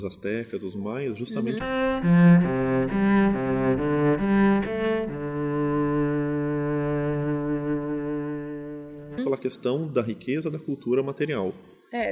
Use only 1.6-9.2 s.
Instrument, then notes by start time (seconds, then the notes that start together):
cello
1.60 C4
2.02 F3
2.44 C3
2.91 G3
3.34 C3
3.77 D3
4.18 G3
4.65 A3
5.07 D3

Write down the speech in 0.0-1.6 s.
astecas, os maias, justamente